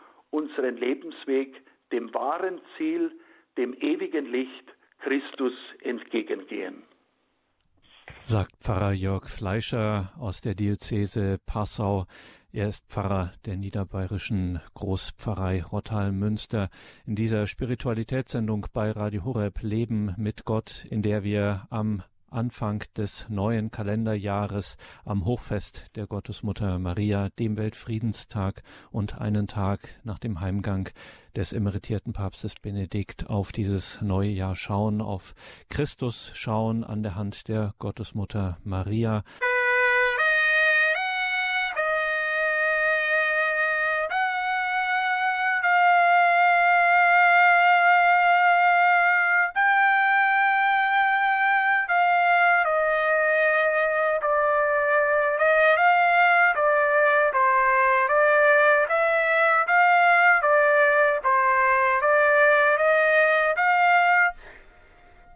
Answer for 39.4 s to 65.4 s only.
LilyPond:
\new Staff \with { instrumentName = "trumpet" } { \time 4/4 \tempo 4 = 77 b'4 dis''4 fis''4 dis''4~ | dis''2 fis''2 | f''1~ | f''4 g''2. |
f''4 dis''2 d''4~ | d''8 dis''8 f''4 d''4 c''4 | d''4 e''4 f''4 d''4 | c''4 d''4 dis''4 f''4 | }